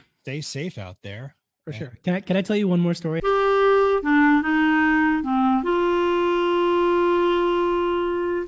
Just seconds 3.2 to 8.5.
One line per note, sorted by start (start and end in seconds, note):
3.22 4.03 G4
4.03 4.42 D4
4.42 5.23 D#4
5.23 5.63 C4
5.63 8.46 F4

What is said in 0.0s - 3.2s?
stay safe out there. For sure. Can I can I tell you one more story?